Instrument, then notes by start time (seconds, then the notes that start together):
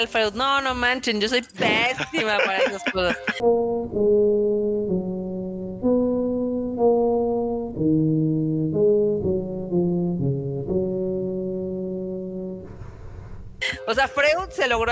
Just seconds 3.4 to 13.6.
tuba
3.40 A#3
3.94 G#3
4.88 F#3
5.82 B3
6.77 A#3
7.76 D#3
8.72 G#3
9.23 F#3
9.70 F3
10.19 C#3
10.68 F#3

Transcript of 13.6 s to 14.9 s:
O sea, Freud se logró